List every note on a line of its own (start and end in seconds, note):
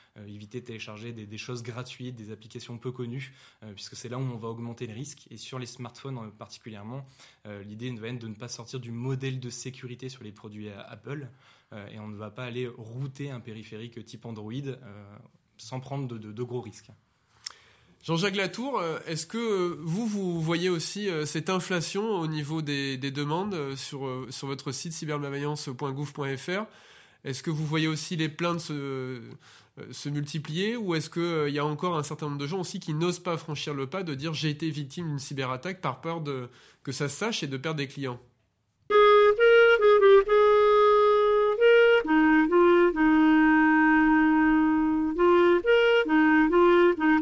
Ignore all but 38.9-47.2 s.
38.90 39.34 G#4
39.37 39.79 A#4
39.79 40.00 G#4
40.00 40.22 G4
40.26 41.57 G#4
41.57 42.02 A#4
42.04 42.48 D#4
42.48 42.92 F4
42.92 45.15 D#4
45.15 45.60 F4
45.63 46.05 A#4
46.05 46.49 D#4
46.49 46.94 F4
46.97 47.19 D#4